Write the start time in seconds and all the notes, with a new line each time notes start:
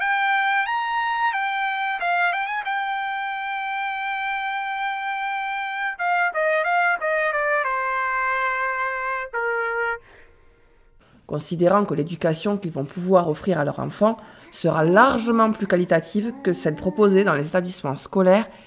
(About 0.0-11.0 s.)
0.00 G5
0.66 A#5
1.32 G5
2.00 F5
2.32 G5
2.46 G#5
2.65 G5
5.98 F5
6.34 D#5
6.64 F5
7.00 D#5
7.32 D5
7.64 C5
9.33 A#4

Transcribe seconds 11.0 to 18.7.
considérant que l'éducation qu'ils vont pouvoir offrir à leur enfant sera largement plus qualitative que celle proposée dans les établissements scolaires